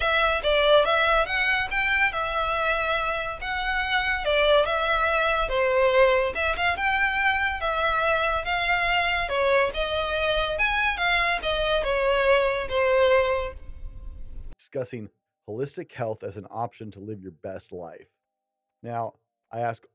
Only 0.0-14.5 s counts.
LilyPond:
\new Staff \with { instrumentName = "violin" } { \time 4/4 \tempo 4 = 142 e''4 d''4 e''4 fis''4 | g''4 e''2. | fis''2 d''4 e''4~ | e''4 c''2 e''8 f''8 |
g''2 e''2 | f''2 cis''4 dis''4~ | dis''4 gis''4 f''4 dis''4 | cis''2 c''2 | }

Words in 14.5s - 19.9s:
discussing holistic health as an option to live your best life. Now, I ask